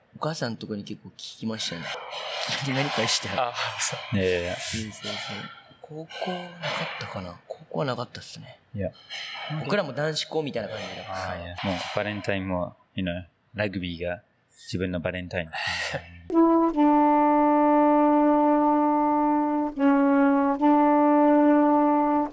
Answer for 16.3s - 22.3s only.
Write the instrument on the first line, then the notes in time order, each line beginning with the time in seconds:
saxophone
16.30 E4
16.71 D4
19.73 C#4
20.57 D4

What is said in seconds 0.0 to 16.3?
お母さんとこに結構聞きましたね。で何返してあるあ、そう。いやいやいや。そうそうそう。高校なかったかな高校はなかったっすね。いや。僕らも男子校みたいな感じで。ああ、いや。もうバレンタインも、you know、ラグビーが自分のバレンタイン。